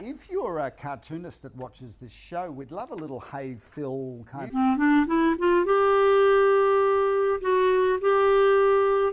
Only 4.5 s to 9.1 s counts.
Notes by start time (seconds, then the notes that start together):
4.50 C4
4.76 D4
5.06 E4
5.38 F4
5.65 G4
7.40 F#4
8.00 G4